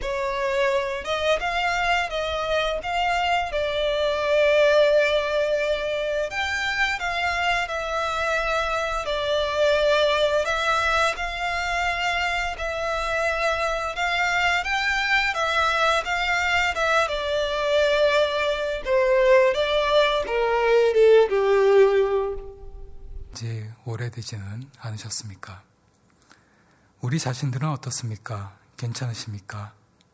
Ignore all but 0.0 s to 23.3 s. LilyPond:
\new Staff \with { instrumentName = "violin" } { \time 4/4 \tempo 4 = 86 cis''4. dis''8 f''4 dis''4 | f''4 d''2.~ | d''4 g''4 f''4 e''4~ | e''4 d''2 e''4 |
f''2 e''2 | f''4 g''4 e''4 f''4 | e''8 d''2~ d''8 c''4 | d''4 ais'4 a'8 g'4. | }